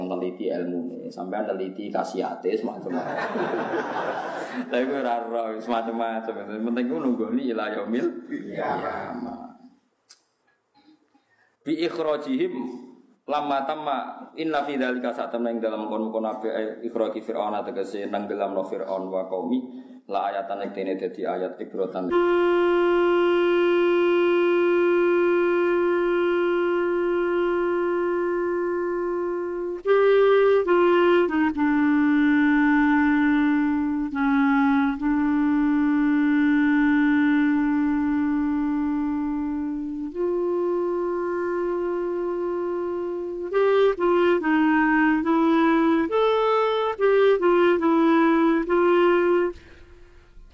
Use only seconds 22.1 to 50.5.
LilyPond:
\new Staff \with { instrumentName = "clarinet" } { \time 4/4 \tempo 4 = 70 f'1~ | f'1~ | f'4 g'4 f'8. dis'16 d'4~ | d'2 cis'4 d'4~ |
d'1~ | d'4 f'2.~ | f'4 g'8 f'8 dis'4 e'4 | a'4 g'8 f'8 e'4 f'4 | }